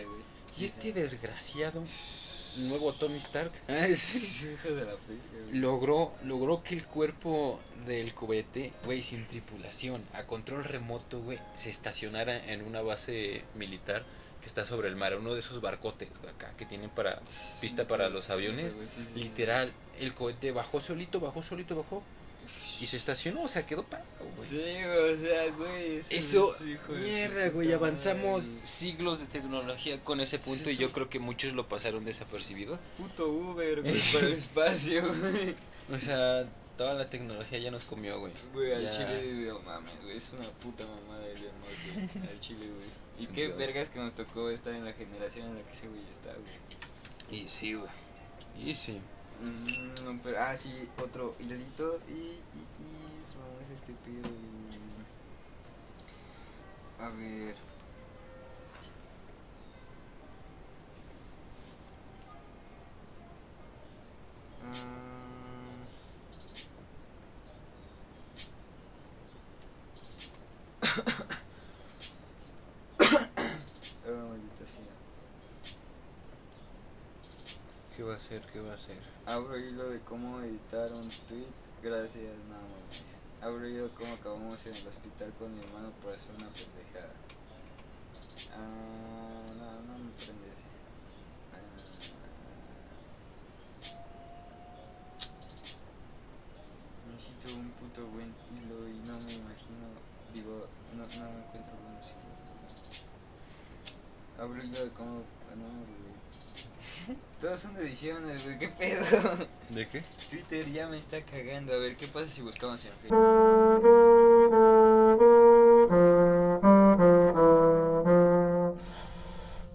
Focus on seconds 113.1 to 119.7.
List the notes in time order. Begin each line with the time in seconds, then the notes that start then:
113.10 A3
113.82 A#3
114.50 A3
115.17 A#3
115.89 F3
116.61 G3
116.97 F3
117.33 E3
118.03 F3